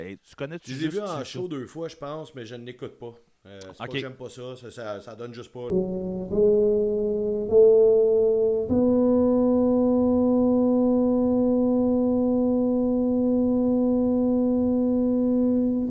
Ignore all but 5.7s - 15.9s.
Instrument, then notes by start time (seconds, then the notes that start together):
tuba
5.70 F#3
6.31 G#3
7.48 A3
8.68 B3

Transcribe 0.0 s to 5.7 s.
Et tu connais-tu Je les ai juste vus en ça? show deux fois, je pense, mais je ne l'écoute pas. Euh, c'est pas j'aime pas ça, ça, ça, ça donne juste pas.